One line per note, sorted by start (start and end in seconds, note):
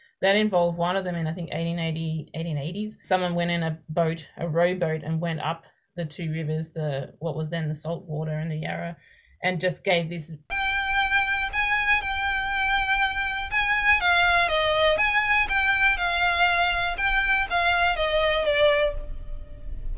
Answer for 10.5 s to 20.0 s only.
10.50 11.49 G5
11.53 12.01 G#5
12.01 13.50 G5
13.50 14.00 G#5
14.00 14.48 F5
14.48 14.97 D#5
14.97 15.47 G#5
15.49 15.97 G5
15.97 16.96 F5
16.97 17.46 G5
17.50 17.96 F5
17.96 18.44 D#5
18.44 18.94 D5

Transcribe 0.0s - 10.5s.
that involved one of them in, I think, 1880, 1880s. Someone went in a boat, a rowboat, and went up the two rivers, the what was then the Saltwater and the Yarra, and just gave this